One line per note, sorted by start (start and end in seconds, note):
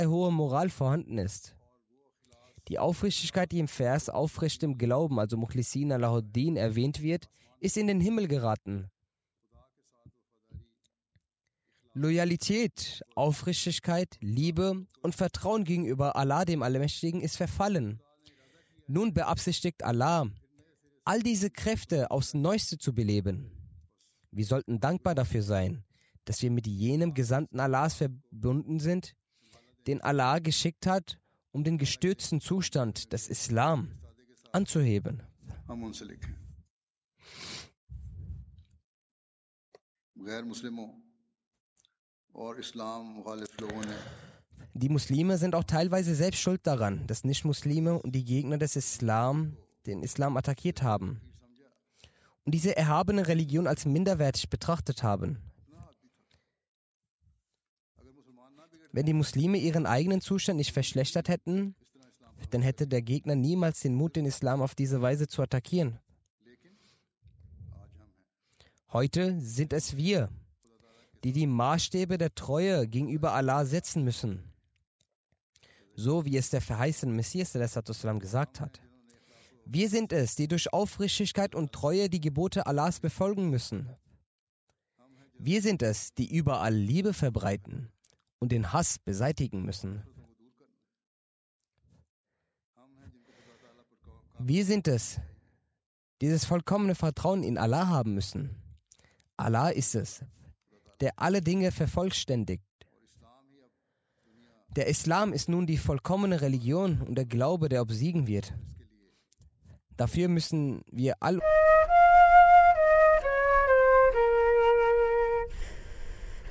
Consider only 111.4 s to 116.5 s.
111.40 111.85 D#5
111.87 112.74 F5
112.74 113.20 D#5
113.22 113.67 C#5
113.67 114.12 C5
114.13 115.50 A#4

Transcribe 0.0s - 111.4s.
hohe Moral vorhanden ist. Die Aufrichtigkeit, die im Vers aufrichtig im Glauben, also Mukhlisin Allahuddin, erwähnt wird, ist in den Himmel geraten. Loyalität, Aufrichtigkeit, Liebe und Vertrauen gegenüber Allah dem Allmächtigen ist verfallen. Nun beabsichtigt Allah, all diese Kräfte aufs Neueste zu beleben. Wir sollten dankbar dafür sein, dass wir mit jenem Gesandten Allahs verbunden sind, den Allah geschickt hat, um den gestürzten Zustand des Islam anzuheben. غير die Muslime sind auch teilweise selbst schuld daran, dass Nicht-Muslime und die Gegner des Islam den Islam attackiert haben und diese erhabene Religion als minderwertig betrachtet haben. Wenn die Muslime ihren eigenen Zustand nicht verschlechtert hätten, dann hätte der Gegner niemals den Mut, den Islam auf diese Weise zu attackieren. Heute sind es wir, die die Maßstäbe der Treue gegenüber Allah setzen müssen. So wie es der verheißene Messias gesagt hat. Wir sind es, die durch Aufrichtigkeit und Treue die Gebote Allahs befolgen müssen. Wir sind es, die überall Liebe verbreiten und den Hass beseitigen müssen. Wir sind es, dieses vollkommene Vertrauen in Allah haben müssen. Allah ist es, der alle Dinge vervollständigt. Der Islam ist nun die vollkommene Religion und der Glaube, der obsiegen wird. Dafür müssen wir all